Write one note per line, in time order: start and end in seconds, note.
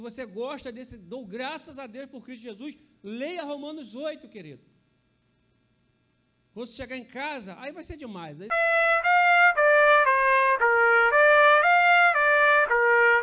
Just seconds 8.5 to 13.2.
8.50 9.02 E5
9.03 9.55 F5
9.55 10.05 D5
10.05 10.57 C5
10.60 11.11 A#4
11.11 11.62 D5
11.62 12.14 F5
12.14 12.66 D5
12.70 13.22 A#4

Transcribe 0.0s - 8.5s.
você gosta desse, dou graças a Deus por Cristo Jesus, leia Romanos 8, querido. Quando você chegar em casa, aí vai ser demais. Aí